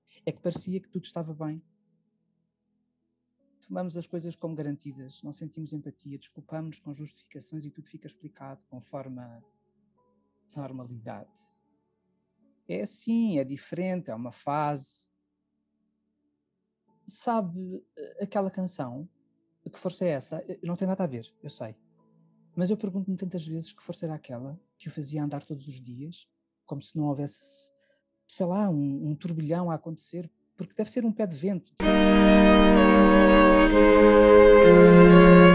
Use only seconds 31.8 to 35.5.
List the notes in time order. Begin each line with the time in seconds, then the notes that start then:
31.80 G3 A#3 D#4 D#5
32.75 C#5
33.69 G#3 C5
34.62 F3 F4
35.10 C#5